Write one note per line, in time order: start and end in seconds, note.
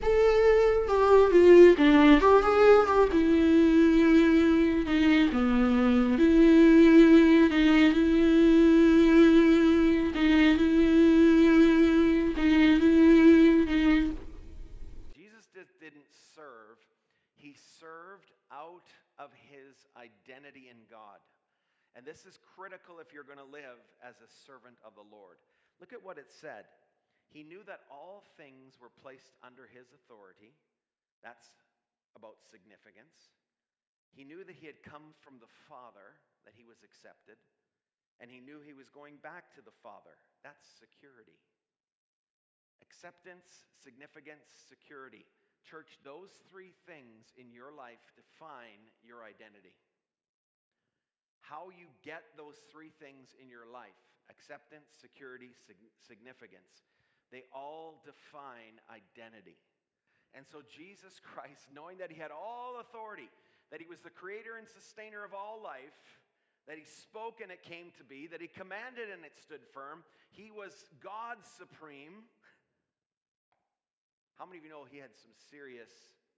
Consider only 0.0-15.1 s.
0.02 0.88 A4
0.88 1.31 G4
1.31 1.75 F4
1.77 2.20 D4
2.20 2.42 G4
2.42 2.86 G#4
2.86 3.08 G4
3.11 4.85 E4
4.85 5.30 D#4
5.32 6.18 B3
6.18 7.50 E4
7.50 7.92 D#4
7.92 10.13 E4
10.15 10.57 D#4
10.57 12.34 E4
12.36 12.80 D#4
12.80 13.66 E4
13.66 14.10 D#4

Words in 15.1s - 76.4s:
Jesus did, didn't serve, he served out of his identity in God. And this is critical if you're going to live as a servant of the Lord. Look at what it said. He knew that all things were placed under his authority. That's about significance. He knew that he had come from the Father, that he was accepted, and he knew he was going back to the Father. That's security. Acceptance, significance, security. Church, those three things in your life define your identity. How you get those three things in your life acceptance, security, significance they all define identity. And so, Jesus Christ, knowing that he had all authority, that he was the creator and sustainer of all life, that he spoke and it came to be, that he commanded and it stood firm, he was God supreme. How many of you know he had some serious,